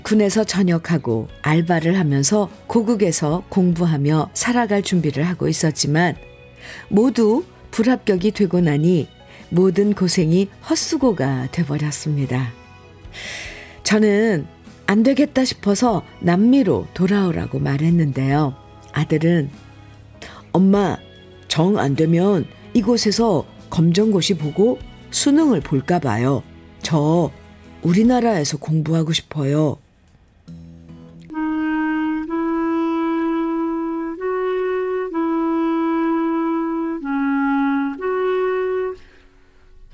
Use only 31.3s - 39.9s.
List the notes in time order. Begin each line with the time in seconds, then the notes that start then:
31.30 D#4
32.26 E4
34.17 F#4
35.10 E4
37.00 C#4
37.98 F#4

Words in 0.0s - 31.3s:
군에서 전역하고 알바를 하면서 고국에서 공부하며 살아갈 준비를 하고 있었지만 모두 불합격이 되고 나니 모든 고생이 헛수고가 돼버렸습니다. 저는 안 되겠다 싶어서 남미로 돌아오라고 말했는데요. 아들은 엄마, 정안 되면 이곳에서 검정고시 보고 수능을 볼까 봐요. 저 우리나라에서 공부하고 싶어요.